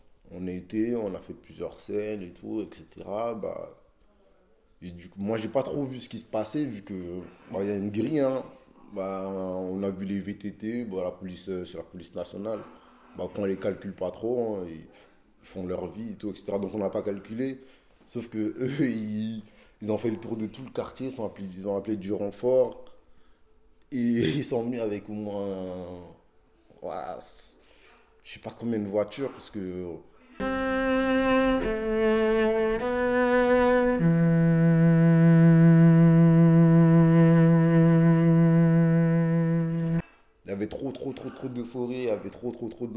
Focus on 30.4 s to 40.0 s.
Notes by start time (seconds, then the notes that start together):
30.40 C4
31.63 A3
32.80 B3
33.99 E3